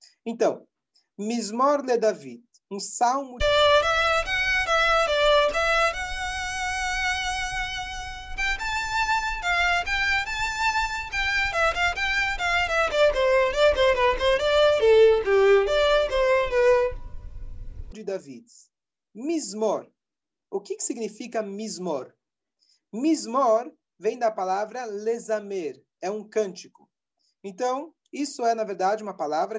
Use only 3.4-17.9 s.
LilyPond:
\new Staff \with { instrumentName = "violin" } { \time 4/4 \tempo 4 = 142 d''4 e''4 fis''4 e''4 | d''4 e''4 fis''2~ | fis''2.~ fis''8. g''16~ | g''16 a''2 f''4 g''8.~ |
g''16 a''2 g''4 e''8 f''16~ | f''16 g''4 f''8. e''8 d''8 c''4 | d''8 c''8 b'8 c''8 d''4 a'4 | g'4 d''4 c''4 b'4 | }